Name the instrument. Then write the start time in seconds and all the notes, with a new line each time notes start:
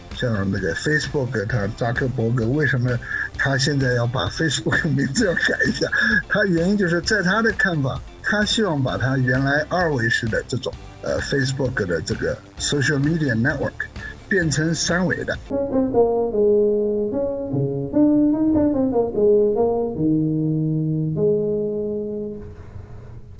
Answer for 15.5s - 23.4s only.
tuba
15.50 C#4
15.71 C4
15.93 A#3
16.32 G#3
17.12 C#4
17.52 C#3
17.92 D4
18.32 D#4
18.54 D4
18.73 C4
18.92 A#3
19.15 G#3
19.55 A#3
19.95 D#3
21.16 G#3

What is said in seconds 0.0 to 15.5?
像那个 Facebook，他扎克伯格为什么 他现在要把 Facebook 名字要改一下？他原因就是在他的看法，他希望把他原来二维式的这种。呃，Facebook 的这个 social media network 变成三维的，